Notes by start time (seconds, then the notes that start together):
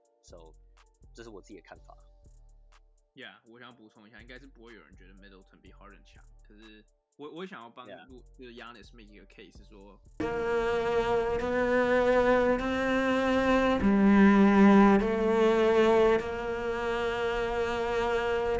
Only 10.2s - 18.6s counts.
10.20 A#3
11.40 B3
12.59 C4
13.81 G3
14.99 A3
16.19 A#3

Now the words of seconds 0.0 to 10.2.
，so 这是我自己的看法。Yeah，我想要补充一下，应该是不会有人觉得 Middleton 比 Harden 强，可是 我我也想要帮路就是 Giannis make 一个 case 说，